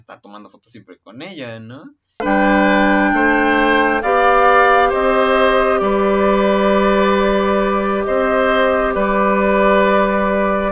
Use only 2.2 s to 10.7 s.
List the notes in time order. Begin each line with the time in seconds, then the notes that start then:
2.20 G3 D4 B4 G5
3.13 A3 C5
4.02 B3 G4 D5 F5
4.89 C4 C5 D#5
5.79 G3 B4 D5
8.03 C4 C5 D#5
8.94 G3 B4 D5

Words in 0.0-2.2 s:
a estar tomando fotos siempre con ella, ¿no?